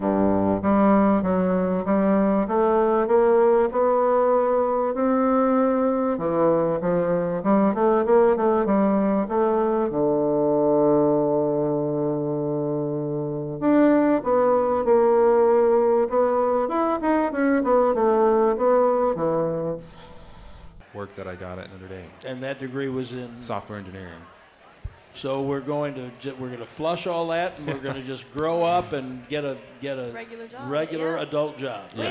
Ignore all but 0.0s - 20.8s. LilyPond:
\new Staff \with { instrumentName = "bassoon" } { \time 4/4 \tempo 4 = 97 g,4 g4 fis4 g4 | a4 ais4 b2 | c'2 e4 f4 | g8 a8 ais8 a8 g4 a4 |
d1~ | d2 d'4 b4 | ais2 b4 e'8 dis'8 | cis'8 b8 a4 b4 e4 | }